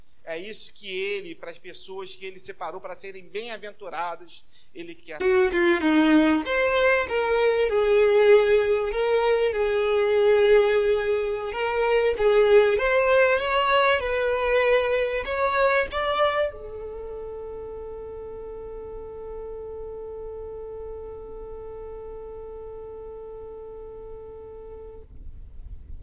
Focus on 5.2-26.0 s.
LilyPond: \new Staff \with { instrumentName = "violin" } { \time 4/4 \tempo 4 = 97 fis'8 f'8 dis'4 c''4 ais'4 | gis'2 ais'4 gis'4~ | gis'2~ gis'16 ais'4 gis'8.~ | gis'16 c''4 cis''4 b'4.~ b'16~ |
b'16 cis''4 d''4 a'4.~ a'16~ | a'1~ | a'1~ | a'1 | }